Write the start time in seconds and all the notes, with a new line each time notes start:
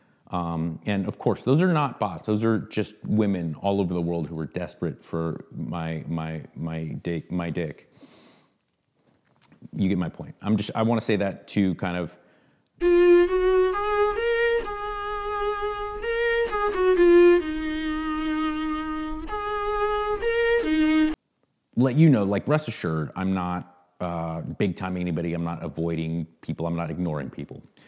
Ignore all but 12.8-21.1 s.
12.81 F4
13.28 F#4
13.73 G#4
14.16 A#4
14.64 G#4
16.03 A#4
16.49 G#4
16.73 F#4
16.96 F4
17.40 D#4
19.28 G#4
20.21 A#4
20.63 D#4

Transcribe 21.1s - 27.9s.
let you know. Like, rest assured, I'm not uh, big time anybody. I'm not avoiding people. I'm not ignoring people.